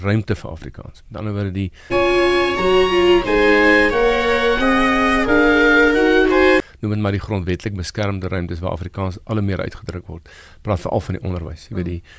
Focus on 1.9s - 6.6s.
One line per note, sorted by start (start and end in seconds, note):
1.90 2.56 C#4
1.90 2.57 F4
1.90 3.24 C#5
1.90 2.57 G#5
2.57 3.24 F#3
2.57 2.89 F#4
2.57 3.24 A#5
2.89 3.23 F4
3.24 3.91 G#3
3.24 3.91 D#4
3.24 3.89 C5
3.24 3.92 G#5
3.89 4.58 A#3
3.89 4.59 A#4
3.89 4.57 C#5
3.89 5.27 F#5
4.58 5.26 C4
4.58 5.94 G#4
4.58 5.25 D#5
5.25 5.93 D4
5.25 6.26 A#4
5.25 5.94 F5
5.93 6.60 D#4
5.93 6.60 F#4
5.93 6.27 F#5
6.29 6.60 C5
6.29 6.60 G#5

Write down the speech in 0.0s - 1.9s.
ruimte vir Afrikaans. Met ander woorde die